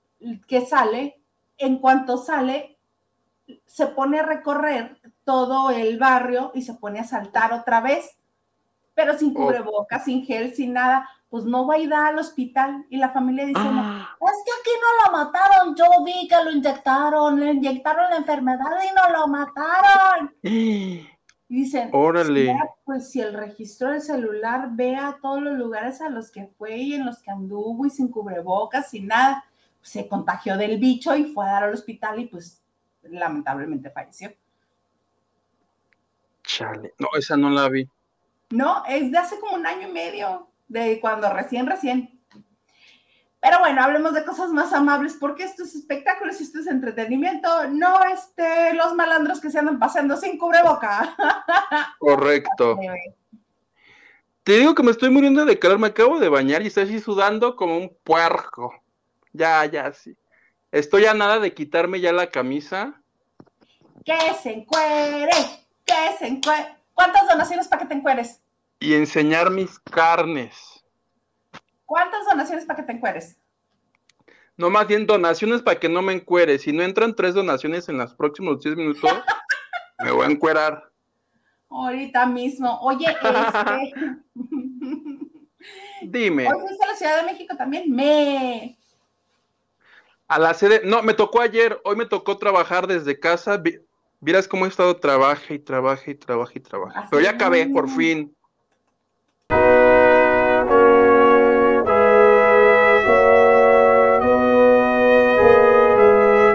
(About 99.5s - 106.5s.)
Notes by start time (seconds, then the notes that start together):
99.50 B3 D#4 F#4 B4
100.67 A#3 C#4 C#5
101.85 G#3 G#4 B4 E5
103.03 A#3 F#4 C#5
104.20 B3 B4 D#5
105.36 A#3 G#4
105.96 G#3 E5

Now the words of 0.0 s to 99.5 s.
que sale, en cuanto sale, se pone a recorrer todo el barrio y se pone a saltar otra vez, pero sin Oh. cubrebocas, sin gel, sin nada, pues no va a ir al hospital y la familia dice, no, Ah, es que aquí no lo mataron, yo vi que lo inyectaron, le inyectaron la enfermedad y no lo mataron. Y dicen, Órale. "Sí, pues si el registro del celular vea todos los lugares a los que fue y en los que anduvo y sin cubrebocas, sin nada, pues, se contagió del bicho y fue a dar al hospital y pues lamentablemente falleció. chale. No, esa no la vi. No, es de hace como un año y medio, de cuando recién, recién. Pero bueno, hablemos de cosas más amables, porque esto es espectáculos y esto es entretenimiento, no este, los malandros que se andan paseando sin cubreboca. Correcto. Te digo que me estoy muriendo de calor, me acabo de bañar y estoy así sudando como un puerco. Ya, ya, sí. Estoy a nada de quitarme ya la camisa. Que se encuere, que se encuere. ¿Cuántas donaciones para que te encueres? Y enseñar mis carnes. ¿Cuántas donaciones para que te encueres? No, más bien donaciones para que no me encuere. Si no entran tres donaciones en los próximos 10 minutos, me voy a encuerar. Ahorita mismo. Oye, este. Dime. Hoy fuiste a la Ciudad de México también. Me. A la sede. No, me tocó ayer. Hoy me tocó trabajar desde casa. Vieras cómo he estado trabaje y trabaje y trabaje y trabaje. Pero ya acabé, por fin.